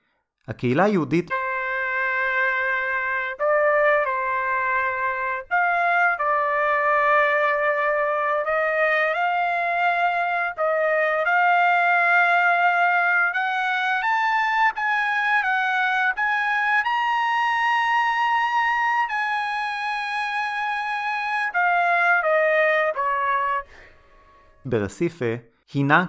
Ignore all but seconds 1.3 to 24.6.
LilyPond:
\new Staff \with { instrumentName = "trumpet" } { \time 4/4 \tempo 4 = 86 c''2. d''4 | c''2 f''4 d''4~ | d''2~ d''16 dis''4 f''8.~ | f''4~ f''16 dis''4 f''4.~ f''16~ |
f''4~ f''16 fis''4 a''4 gis''8.~ | gis''16 fis''4 gis''4 ais''4.~ ais''16~ | ais''4. gis''2~ gis''8~ | gis''4 f''4 dis''4 cis''4 | }